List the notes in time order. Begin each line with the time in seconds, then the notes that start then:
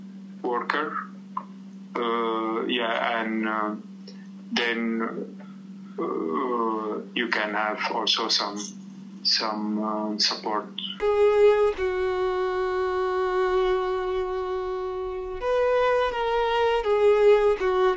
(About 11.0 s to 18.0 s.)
11.00 G#4
11.77 F#4
15.40 B4
16.12 A#4
16.83 G#4
17.60 F#4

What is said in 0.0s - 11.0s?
worker. Uh, yeah, and uh, then uh, you can have also some some uh, support